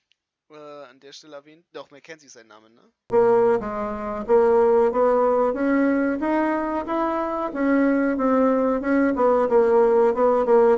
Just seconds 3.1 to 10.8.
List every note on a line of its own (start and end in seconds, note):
3.10 3.59 A#3
3.60 4.25 G#3
4.27 4.91 A#3
4.91 5.53 B3
5.53 6.18 C#4
6.20 6.85 D#4
6.86 7.51 E4
7.53 8.17 C#4
8.17 8.80 C4
8.80 9.13 C#4
9.16 9.48 B3
9.49 10.14 A#3
10.14 10.45 B3
10.45 10.77 A#3